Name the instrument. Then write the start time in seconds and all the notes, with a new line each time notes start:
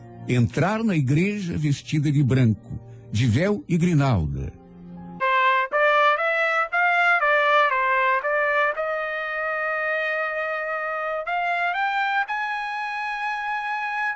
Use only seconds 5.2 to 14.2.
trumpet
5.20 C5
5.72 D5
6.17 E5
6.71 F5
7.20 D5
7.70 C5
8.22 D5
8.75 D#5
11.25 F5
11.74 G5
12.27 G#5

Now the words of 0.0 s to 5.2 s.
entrar na igreja vestida de branco, de véu e grinalda.